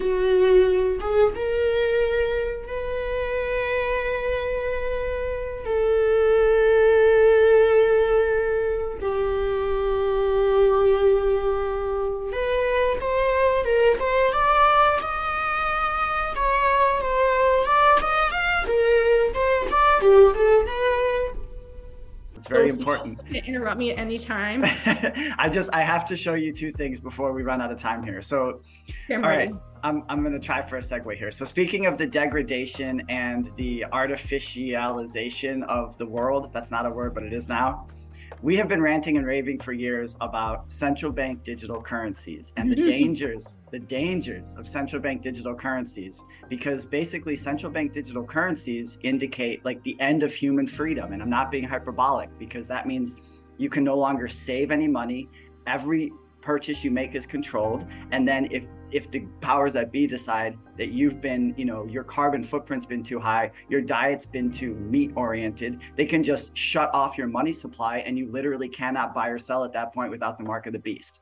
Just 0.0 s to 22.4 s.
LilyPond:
\new Staff \with { instrumentName = "viola" } { \time 4/4 \tempo 4 = 90 fis'4. gis'8 ais'2 | b'1~ | b'8 a'2.~ a'8~ | a'4. g'2~ g'8~ |
g'2~ g'8 b'4 c''8~ | c''8 ais'8 c''8 d''4 dis''4.~ | dis''8 cis''4 c''4 d''8 dis''8 f''8 | ais'4 c''8 d''8 g'8 a'8 b'4 | }